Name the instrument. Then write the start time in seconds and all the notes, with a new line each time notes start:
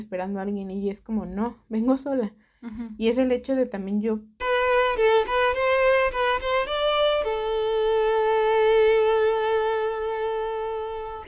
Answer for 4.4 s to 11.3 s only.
violin
4.40 B4
4.96 A4
5.26 B4
5.54 C5
6.11 B4
6.41 C5
6.66 D5
7.23 A4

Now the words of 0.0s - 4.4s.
esperando a alguien y es como, no, vengo sola. Y es el hecho de también yo